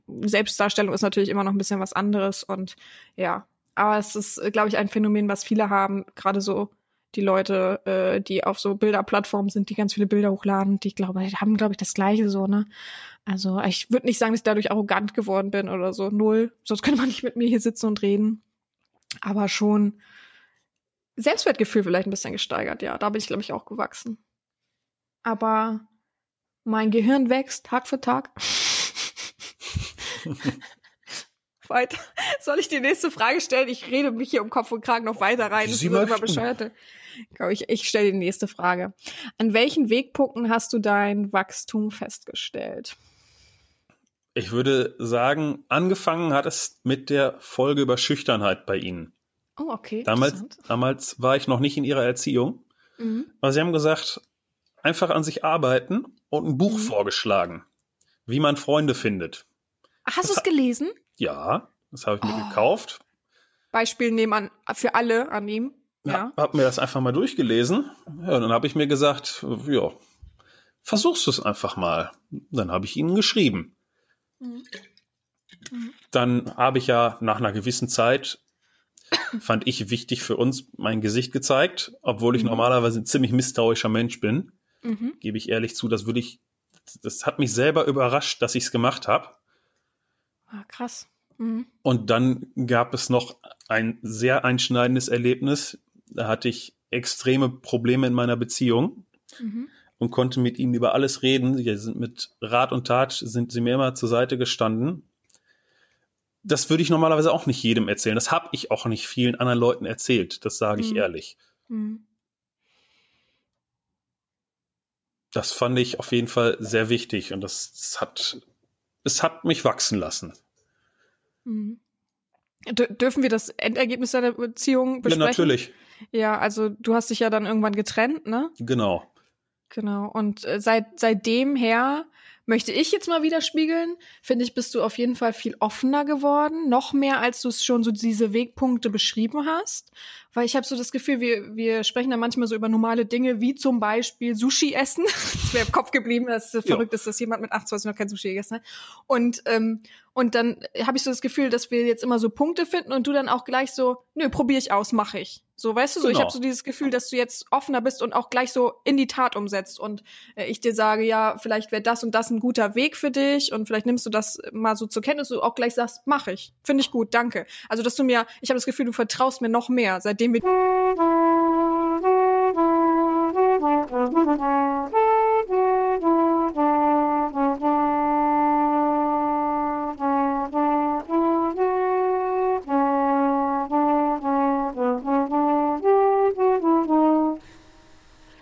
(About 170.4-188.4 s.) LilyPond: \new Staff \with { instrumentName = "saxophone" } { \time 4/4 \tempo 4 = 113 fis'4 e'2 fis'4 | e'4. fis'8 d'8 b8 e'16 d'16 cis'8~ | cis'8 a'4 fis'4 e'4 d'8~ | d'4 cis'8 d'2~ d'8~ |
d'2 cis'4 d'4 | e'4 fis'2 cis'4~ | cis'4 d'4 cis'4 b8 cis'8 | d'4 g'4 fis'8 e'8 dis'4 | }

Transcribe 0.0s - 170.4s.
Selbstdarstellung ist natürlich immer noch ein bisschen was anderes und ja, aber es ist, glaube ich, ein Phänomen, was viele haben, gerade so die Leute, äh, die auf so Bilderplattformen sind, die ganz viele Bilder hochladen, die glaube ich haben glaube ich das gleiche so, ne? Also, ich würde nicht sagen, dass ich dadurch arrogant geworden bin oder so, null. Sonst könnte man nicht mit mir hier sitzen und reden. Aber schon Selbstwertgefühl vielleicht ein bisschen gesteigert, ja. Da bin ich glaube ich auch gewachsen. Aber mein Gehirn wächst Tag für Tag. weiter. Soll ich die nächste Frage stellen? Ich rede mich hier um Kopf und Kragen noch weiter rein. Das Sie ist immer möchten. bescheuerte. Ich, ich stelle die nächste Frage. An welchen Wegpunkten hast du dein Wachstum festgestellt? Ich würde sagen, angefangen hat es mit der Folge über Schüchternheit bei Ihnen. Oh, okay. Damals, damals war ich noch nicht in Ihrer Erziehung. Mhm. Aber Sie haben gesagt, einfach an sich arbeiten und ein Buch Mhm. vorgeschlagen, wie man Freunde findet. Hast du es gelesen? Ja, das habe ich mir Oh. gekauft. Beispiel nebenan für alle an ihm. Ja. Ja. Hab mir das einfach mal durchgelesen. Ja, und dann habe ich mir gesagt, ja, versuchst du es einfach mal. Dann habe ich ihnen geschrieben. Mhm. Dann habe ich ja nach einer gewissen Zeit, fand ich wichtig für uns, mein Gesicht gezeigt, obwohl ich Mhm. normalerweise ein ziemlich misstrauischer Mensch bin. Mhm. Gebe ich ehrlich zu, das würde ich, das hat mich selber überrascht, dass ich es gemacht habe. Ah, krass. Mhm. Und dann gab es noch ein sehr einschneidendes Erlebnis. Da hatte ich extreme Probleme in meiner Beziehung Mhm. und konnte mit ihnen über alles reden. Sie sind mit Rat und Tat sind sie mir immer zur Seite gestanden. Das würde ich normalerweise auch nicht jedem erzählen. Das habe ich auch nicht vielen anderen Leuten erzählt. Das sage ich Mhm. ehrlich. Mhm. Das fand ich auf jeden Fall sehr wichtig und das, das hat, es hat mich wachsen lassen. Mhm. Dürfen wir das Endergebnis deiner Beziehung Ja, besprechen? natürlich. Ja, also du hast dich ja dann irgendwann getrennt, ne? Genau. Genau. Und äh, seit seitdem her möchte ich jetzt mal widerspiegeln, finde ich, bist du auf jeden Fall viel offener geworden, noch mehr als du es schon so diese Wegpunkte beschrieben hast, weil ich habe so das Gefühl, wir wir sprechen da manchmal so über normale Dinge wie zum Beispiel Sushi essen. das wäre im Kopf geblieben, dass es Ja. verrückt ist, dass jemand mit 28 noch kein Sushi gegessen hat. Und ähm, und dann habe ich so das Gefühl, dass wir jetzt immer so Punkte finden und du dann auch gleich so, nö, probiere ich aus, mache ich. So, weißt du, so ich Genau. habe so dieses Gefühl, dass du jetzt offener bist und auch gleich so in die Tat umsetzt und äh, ich dir sage, ja, vielleicht wäre das und das ein guter Weg für dich und vielleicht nimmst du das mal so zur Kenntnis und du auch gleich sagst, mache ich. Finde ich gut, danke. Also, dass du mir, ich habe das Gefühl, du vertraust mir noch mehr, seitdem wir